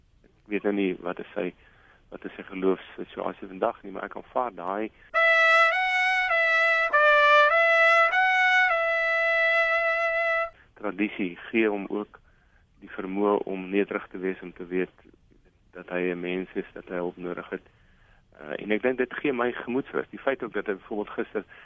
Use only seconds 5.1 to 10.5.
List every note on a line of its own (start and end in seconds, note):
5.14 5.71 E5
5.71 6.29 F#5
6.29 6.89 E5
6.92 7.50 D5
7.50 8.10 E5
8.11 8.69 F#5
8.69 10.49 E5